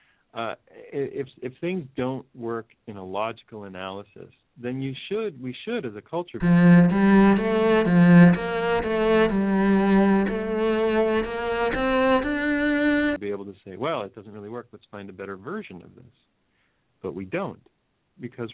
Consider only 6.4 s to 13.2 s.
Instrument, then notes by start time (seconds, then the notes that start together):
cello
6.41 F3
6.90 G3
7.37 A3
7.85 F3
8.34 A#3
8.83 A3
9.29 G3
10.28 A3
11.24 A#3
11.74 C4
12.22 D4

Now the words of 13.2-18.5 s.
be able to say, well, it doesn't really work. Let's find a better version of this. But we don't because